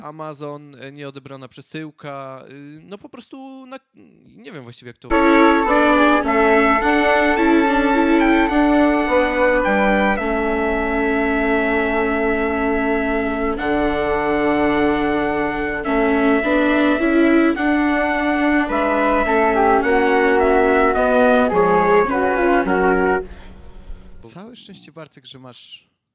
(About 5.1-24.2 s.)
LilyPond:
<<
  \new Staff \with { instrumentName = "trumpet" } { \time 4/4 \tempo 4 = 106 cis''4 d''4 e''4 fis''4 | a''4. g''8 fis''2 | g''4 e''2.~ | e''2. fis''4~ |
fis''2. e''4~ | e''2 fis''2 | e''2 fis''4 e''4 | dis''4 cis''4 b'4 ais'4 | }
  \new Staff \with { instrumentName = "flute" } { \time 4/4 a'4. gis'8 a'2~ | a'2. b'4~ | b'4 a'2.~ | a'1~ |
a'1~ | a'1 | b'4 a'8 g'8 fis'2~ | fis'4 gis'4 fis'8 f'8 fis'4 | }
  \new Staff \with { instrumentName = "viola" } { \time 4/4 e'4 d'4 cis'4 d'4 | e'8 d'8 e'4 d'2~ | d'4 cis'2.~ | cis'2. d'4~ |
d'2. cis'4 | d'4 e'4 d'2~ | d'4 cis'2. | b4 gis4 cis'2 | }
  \new Staff \with { instrumentName = "bassoon" } { \time 4/4 cis'4 b4 a4 d'4 | cis'2 d'4 b4 | g4 a2.~ | a2. d4~ |
d2. a4 | b4 cis'4 d'2 | gis4 a4 ais2 | b4 f4 cis4 fis4 | }
>>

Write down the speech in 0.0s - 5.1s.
Amazon, e, nieodebrana przesyłka, y, no po prostu, na, nie wiem właściwie jak to...